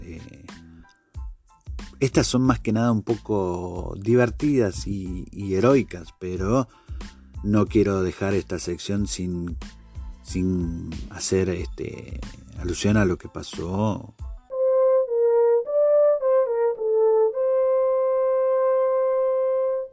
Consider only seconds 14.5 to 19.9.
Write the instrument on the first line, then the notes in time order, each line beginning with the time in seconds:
horn
14.50 C5
15.07 A#4
15.65 D5
16.20 C5
16.46 A#4
16.77 A4
17.33 C5